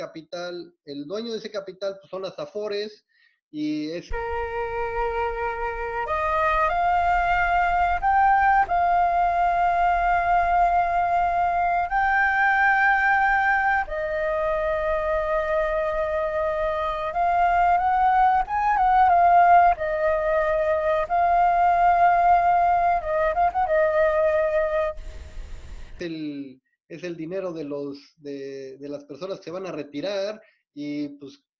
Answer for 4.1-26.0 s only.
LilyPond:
\new Staff \with { instrumentName = "flute" } { \time 4/4 \tempo 4 = 92 ais'2. dis''4 | f''2 g''4 f''4~ | f''1 | g''2. dis''4~ |
dis''1 | f''4 fis''4 gis''8 fis''8 f''4 | dis''2 f''2~ | f''4 dis''8 f''16 fis''16 dis''2 | }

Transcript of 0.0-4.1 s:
capital, el dueño de ese capital pues son las afores, y es